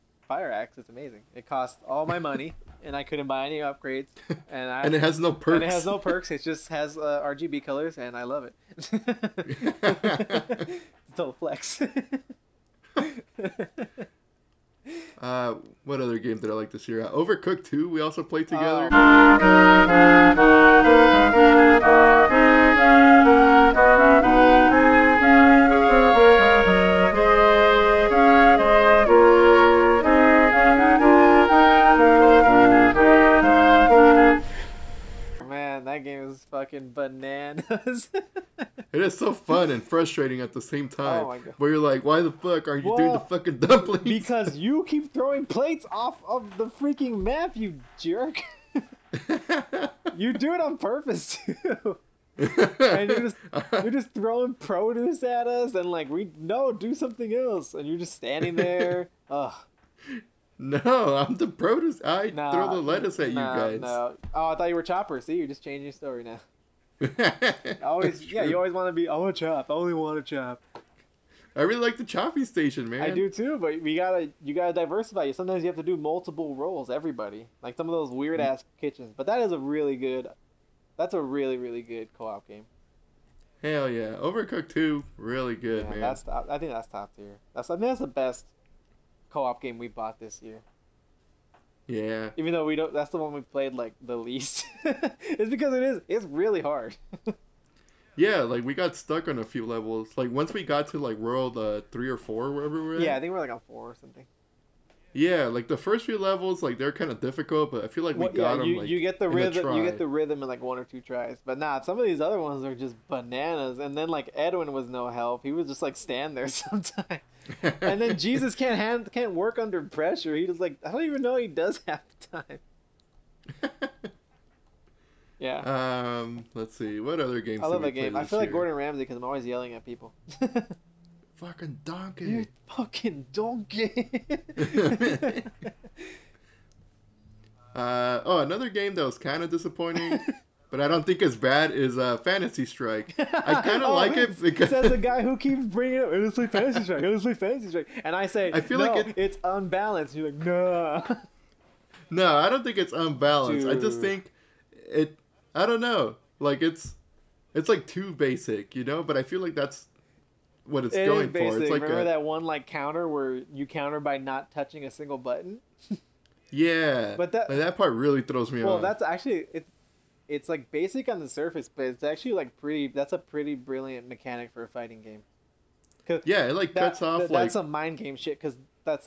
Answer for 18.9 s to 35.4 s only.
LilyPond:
<<
  \new Staff \with { instrumentName = "flute" } { \time 4/4 \tempo 4 = 124 ais'4 dis''4 f''4 fis''4 | f''2 dis''2 | f''4 fis''4 dis''8 e''8 fis''4 | gis''4 f''2. |
dis''2. f''4 | dis''4 cis''2 dis''4 | f''8 fis''8 gis''4 g''4 f''4~ | f''4 dis''4 f''2 | }
  \new Staff \with { instrumentName = "oboe" } { \time 4/4 f'4 ais'4 gis'4 fis'4 | b'4 ais'8 gis'8 fis'4 gis'4~ | gis'4 ais'4 fis'4 b'4 | gis'2 cis''2~ |
cis''4 c''2 cis''4 | c''4 ais'2 gis'4~ | gis'4 ais'2~ ais'8 c''8 | ais'8 gis'8 g'4 c''4 ais'8 gis'8 | }
  \new Staff \with { instrumentName = "clarinet" } { \time 4/4 d'4 dis'4 d'4 dis'4~ | dis'4 d'4 ais4 dis'4 | cis'2 b8 cis'8 dis'4~ | dis'4 cis'4 gis'4 ais'4~ |
ais'4 gis'2.~ | gis'4 f'2 dis'4 | cis'8 dis'8 f'4 dis'2 | d'4 dis'2 d'4 | }
  \new Staff \with { instrumentName = "bassoon" } { \time 4/4 gis4 fis4 f4 dis4 | ais8 gis8 ais4 dis4 c'4 | cis'4 ais4 b4 b,4 | c'4 cis'4. c'8 ais8 gis8 |
fis4 gis2 cis'4 | gis4 ais2 c'4 | cis'4 d'4 dis'4 ais4 | ais,4 dis4 gis4 ais4 | }
>>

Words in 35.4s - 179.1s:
Oh man, that game is fucking bananas. It is so fun and frustrating at the same time. Oh my God. Where you're like, why the fuck are you doing the fucking dumplings? because you keep throwing plates off of the freaking map, you jerk. you do it on purpose too. and you're just you're just throwing produce at us, and like we no, do something else, and you're just standing there. Ugh. No, I'm the produce. I Nah, throw the lettuce at nah, you guys. No. Oh, I thought you were Chopper. See, you're just changing your story now. Always, yeah, you always want to be. I want to chop. I only want to chop. I really like the chopping station, man. I do too, but we gotta, you gotta diversify. Sometimes you have to do multiple roles. Everybody, like some of those weird Mm. ass kitchens. But that is a really good. That's a really, really good co-op game. Hell yeah. Overcooked 2, really good, yeah, man. that's. I think that's top tier. That's. I think that's the best co-op game we bought this year. Yeah. Even though we don't. That's the one we played like the least. it's because it is. It's really hard. Yeah, like we got stuck on a few levels. Like once we got to like world uh, 3 or 4, wherever we were at. yeah, I think we're like on four or something. Yeah, like the first few levels, like they're kind of difficult, but I feel like we Well, got them. you, like, you get the rhythm. You get the rhythm in like one or two tries. But nah, some of these other ones are just bananas. And then like Edwin was no help. He would just like stand there sometimes. and then Jesus can't hand, can't work under pressure. He just like I don't even know he does half the time. Yeah, um, let's see, what other games? I love that game. I feel like? Gordon Ramsay because I'm always yelling at people. Fucking donkey. you fucking donkey. Uh, oh, another game that was kind of disappointing, but I don't think as bad is uh, Fantasy Strike. I kind of Oh, like it because says the guy who keeps bringing up let's play fantasy strike, let's play fantasy strike, and I say I feel no, like it- it's unbalanced. You're like no. no, I don't think it's unbalanced. I just think it. I don't know. Like it's, it's like too basic, you know. But I feel like that's what it's It going for. It's like Remember a, that one like counter where you counter by not touching a single button? yeah. But that- like, that part really throws me off. Well, that's actually it's it's like basic on the surface, but it's actually like pretty. That's a pretty brilliant mechanic for a fighting game. yeah, it like that- cuts off that- like that's some mind game shit because that's